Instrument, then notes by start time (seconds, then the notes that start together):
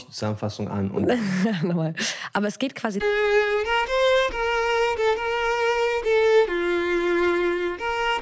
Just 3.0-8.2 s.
violin
3.00 G#4
3.64 A#4
3.87 C5
4.31 A#4
4.97 A4
5.16 A#4
6.04 A4
6.47 F4
7.78 A#4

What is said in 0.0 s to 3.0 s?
sich die Zusammenfassung an und Nochmal. Aber es geht quasi